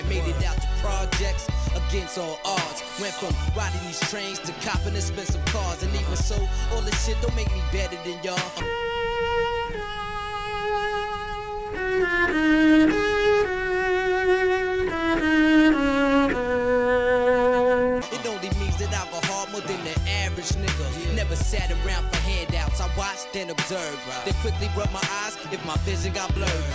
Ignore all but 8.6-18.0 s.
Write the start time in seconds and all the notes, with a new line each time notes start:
8.60 A#4
9.74 G#4
11.75 F#4
12.01 F4
12.31 D#4
12.90 G#4
13.44 F#4
14.90 E4
15.19 D#4
15.73 C#4
16.32 B3